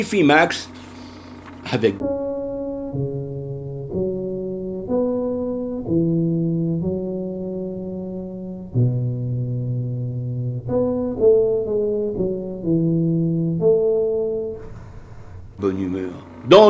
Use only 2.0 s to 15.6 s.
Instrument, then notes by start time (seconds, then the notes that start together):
tuba
2.00 C#4
2.92 C#3
3.93 F#3
4.88 B3
5.87 E3
6.81 F#3
8.74 B2
10.68 B3
11.19 A3
11.66 G#3
12.17 F#3
12.63 E3
13.60 A3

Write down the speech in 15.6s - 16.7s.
bonne humeur. Dans